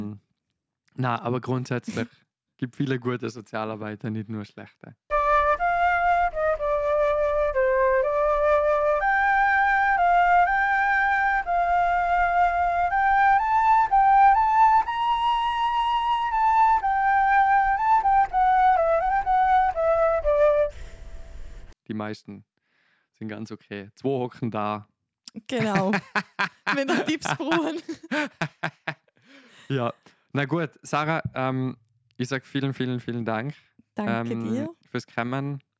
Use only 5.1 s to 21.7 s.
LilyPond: \new Staff \with { instrumentName = "flute" } { \time 4/4 \tempo 4 = 123 d''4 f''4. dis''8 d''4~ | d''4 c''4 d''2 | g''2 f''4 g''4~ | g''4 f''2. |
g''4 a''4 g''4 a''4 | ais''2. a''4 | g''2 a''8 g''8 fis''4 | e''8 fis''16 g''16 fis''4 e''4 d''4 | }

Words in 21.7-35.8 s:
Die meisten sind ganz okay. Zwei hocken da. Genau. Wenn ihr Tipps brauchen. Ja. Na gut, Sarah, ähm, ich sage vielen, vielen, vielen Dank Danke ähm, dir. fürs Kommen.